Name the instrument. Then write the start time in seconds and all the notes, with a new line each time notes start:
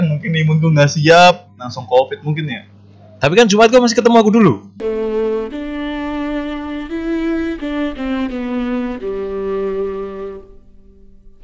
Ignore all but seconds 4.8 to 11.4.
viola
4.80 A3
5.51 D4
6.89 E4
7.60 D4
7.96 C4
8.29 B3
9.01 G3